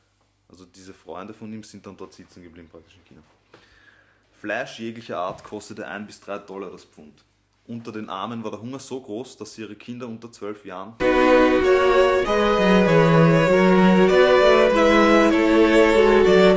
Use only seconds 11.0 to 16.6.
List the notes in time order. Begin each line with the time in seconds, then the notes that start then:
11.00 B3 D#4 F#4 B4
11.61 A#3 F#4 C#5
12.25 G#3 G#4 B4 D#5
12.57 F#3
12.86 E3 C#5
13.46 F#3 F#4 A#4
14.08 B3 B4 D5
14.40 A3
14.70 G#3 E4 E5
15.30 A3 A4 C#5
15.93 G#3 F#4
16.25 F#3 D5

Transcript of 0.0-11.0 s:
Also diese Freunde von ihm sind dann dort sitzen geblieben, praktisch in China. Fleisch jeglicher Art kostete 1 bis 3 Dollar das Pfund. Unter den Armen war der Hunger so groß, dass sie ihre Kinder unter 12 Jahren